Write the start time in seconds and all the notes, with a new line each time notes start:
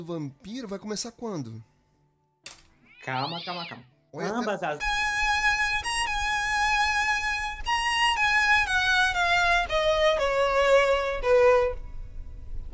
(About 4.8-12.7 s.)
4.80 G#5
5.83 A#5
6.06 G#5
7.65 A#5
8.16 G#5
8.66 F#5
9.14 F5
9.69 D#5
10.18 C#5
11.22 B4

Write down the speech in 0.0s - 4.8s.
do vampiro? Vai começar quando? Calma, calma, calma. Olha, Ambas as